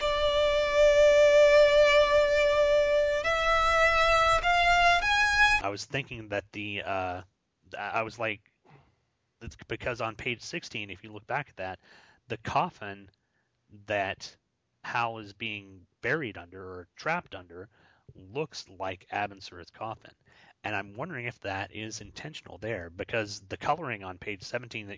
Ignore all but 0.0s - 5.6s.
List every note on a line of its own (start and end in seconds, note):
0.00 3.23 D5
3.23 4.41 E5
4.43 5.01 F5
5.01 5.60 G#5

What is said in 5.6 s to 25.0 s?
I was thinking that the uh, I was like, it's because on page 16, if you look back at that, the coffin that Hal is being buried under or trapped under looks like Abin Sur's coffin. And I'm wondering if that is intentional there because the coloring on page 17 that